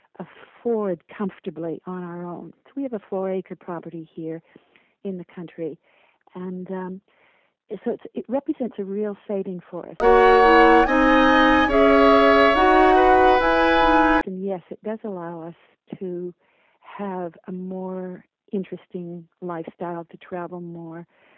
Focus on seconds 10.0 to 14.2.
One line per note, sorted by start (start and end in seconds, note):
10.00 10.85 A#3
10.00 10.42 F#4
10.00 10.86 C#5
10.00 10.85 F#5
10.42 10.85 E4
10.85 11.67 C4
10.85 11.68 D#4
10.85 11.68 D#5
10.85 11.69 G#5
11.67 12.51 C#4
11.67 12.53 G#4
11.67 12.95 C#5
11.67 12.55 E5
12.54 13.39 D#4
12.54 13.39 F#4
12.54 13.39 F#5
12.95 14.21 B4
13.39 13.80 E4
13.39 14.21 E4
13.39 14.21 G#5
13.80 14.21 D#4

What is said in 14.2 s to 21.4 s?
And yes, it does allow us to have a more interesting lifestyle, to travel more,